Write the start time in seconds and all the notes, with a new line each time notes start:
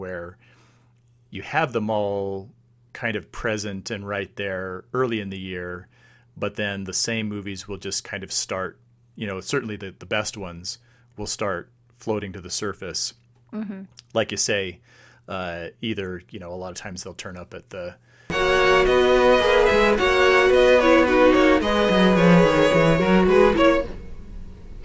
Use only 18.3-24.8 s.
18.30 A#3 F#4 C#5 F#5
18.85 B3 B4 D#5
19.39 A#3 G#4
19.65 G#3 E5
19.97 A#3 F#4 C#5 F#5
20.48 B3 B4 D#5
20.80 E4 C#5
21.05 D#4 F#4 B4
21.32 A#3 C#5
21.60 G#3 G#4 B4 D#5
21.89 F#3
22.15 F3 C#5
22.43 D#3
22.73 E3
22.98 F#3 F#4 A#4
23.26 G#3 G#4 B4
23.53 A#3 E4 C#5